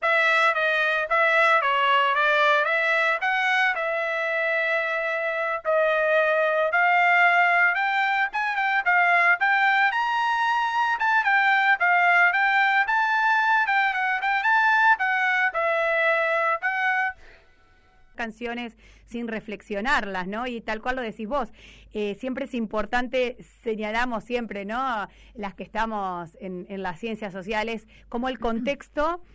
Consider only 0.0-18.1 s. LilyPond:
\new Staff \with { instrumentName = "trumpet" } { \time 4/4 \tempo 4 = 112 e''4 dis''4 e''4 cis''4 | d''4 e''4 fis''4 e''4~ | e''2~ e''8 dis''4.~ | dis''8 f''2 g''4 gis''8 |
g''8 f''4 g''4 ais''4.~ | ais''8 a''8 g''4 f''4 g''4 | a''4. g''8 fis''8 g''8 a''4 | fis''4 e''2 fis''4 | }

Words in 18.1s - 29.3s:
canciones sin reflexionarlas, ¿no? Y tal cual lo decís vos, eh, siempre es importante, señalamos siempre, ¿no? Las que estamos en, en las ciencias sociales, como el contexto